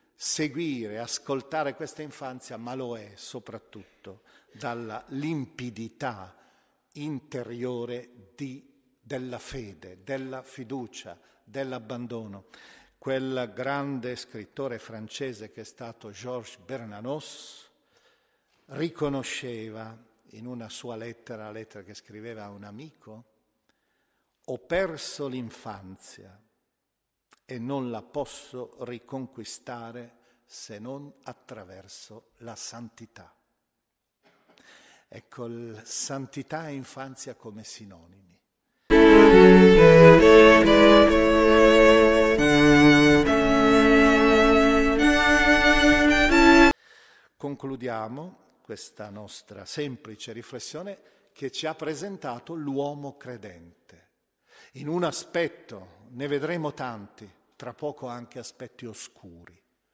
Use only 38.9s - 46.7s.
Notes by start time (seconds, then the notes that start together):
38.90 A3 C#4 E4 A4
39.09 G#3
39.31 F#3 F#4
39.54 A4
39.77 E3 E4 B4
39.97 G#4
40.18 A3 A4 C#5
40.63 G#3 B4 D5
41.08 A3 A4 C#5
42.36 D3 D4 F#5
43.23 A3 C#4 E5
44.97 D4 F#5
46.09 G5
46.29 C#4 E4 A5